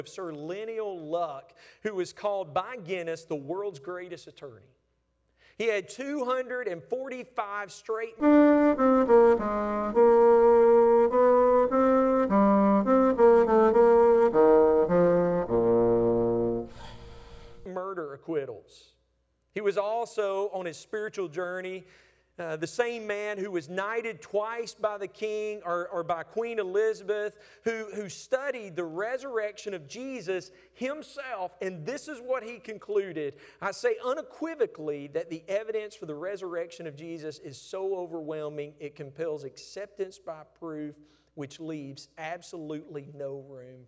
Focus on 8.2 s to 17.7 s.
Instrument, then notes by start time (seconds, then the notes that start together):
bassoon
8.20 D4
8.76 C4
9.07 A#3
9.38 G#3
9.93 A#3
11.09 B3
11.70 C4
12.29 G3
12.84 C4
13.16 A#3
13.45 A3
13.72 A#3
14.32 D#3
14.87 F3
15.47 A#2